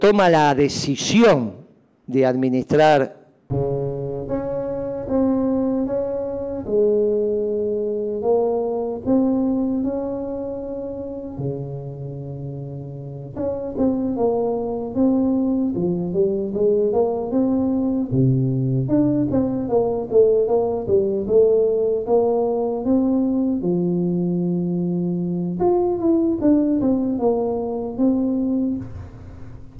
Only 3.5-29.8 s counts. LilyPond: \new Staff \with { instrumentName = "tuba" } { \time 4/4 \tempo 4 = 76 cis4 cis'4 c'4 cis'4 | gis2 ais4 c'4 | cis'2 cis2~ | cis8 cis'8 c'8 ais4 c'4 f8 |
g8 gis8 ais8 c'4 c4 d'8 | c'8 ais8 a8 ais8 g8 a4 ais8~ | ais8 c'4 f2~ f8 | f'8 e'8 d'8 c'8 ais4 c'4 | }